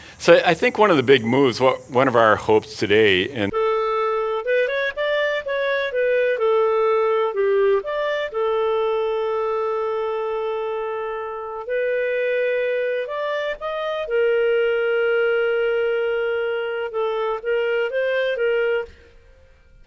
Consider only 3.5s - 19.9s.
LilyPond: \new Staff \with { instrumentName = "clarinet" } { \time 4/4 \tempo 4 = 125 a'2 b'8 cis''8 d''4 | cis''4 b'4 a'2 | g'4 d''4 a'2~ | a'1~ |
a'4 b'2. | d''4 dis''4 ais'2~ | ais'1 | a'4 ais'4 c''4 ais'4 | }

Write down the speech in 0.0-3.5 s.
So i think one of the big moves what, one of our hopes today in